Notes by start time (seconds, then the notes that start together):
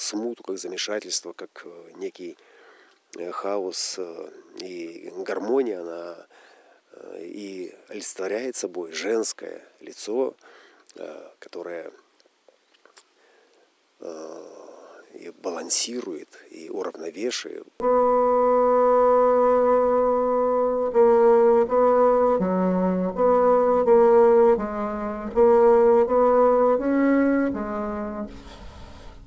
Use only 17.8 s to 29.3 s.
17.80 B3
20.92 A#3
21.68 B3
22.39 F#3
23.15 B3
23.84 A#3
24.57 G#3
25.34 A#3
26.06 B3
26.78 C#4
27.53 G#3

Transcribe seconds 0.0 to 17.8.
смуту, как замешательство, как э, некий хаос и гармония, она и олицетворяет собой женское лицо, которое и балансирует, и уравновешивает,